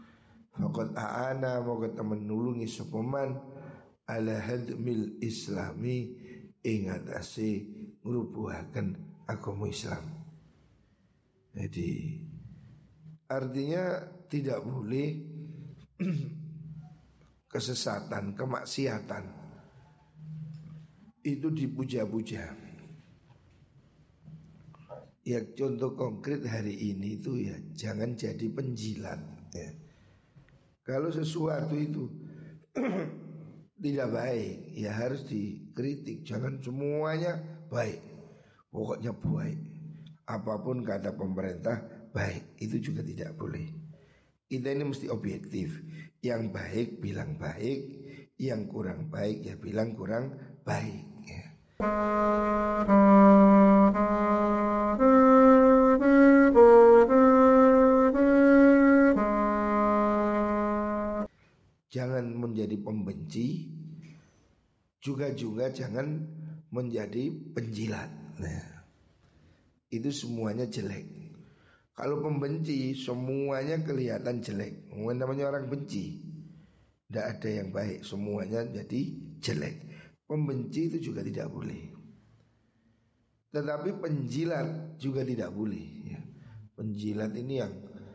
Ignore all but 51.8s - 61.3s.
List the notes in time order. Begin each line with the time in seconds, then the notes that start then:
51.80 G#3
52.86 G3
53.92 G#3
54.97 C4
55.99 C#4
56.54 A#3
57.07 C4
58.12 C#4
59.15 G#3